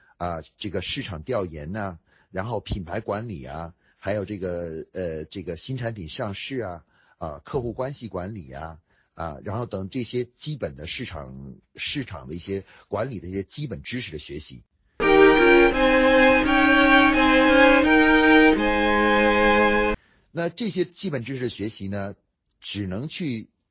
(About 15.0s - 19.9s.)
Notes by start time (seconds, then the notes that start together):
15.00 D#4 G4 A#4 G5
15.37 C#4 F4
15.71 C4 D#4 C5 G#5
16.43 C#4 C#5 G5
17.12 C4 C5 G#5
17.48 C#4
17.82 D#4 A#4 G5
18.55 G#3 C5 G#5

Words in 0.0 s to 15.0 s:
啊，这个市场调研呐，然后品牌管理啊，还有这个呃这个新产品上市啊啊，客户关系管理啊啊，然后等这些基本的市场市场的一些管理的一些基本知识的学习。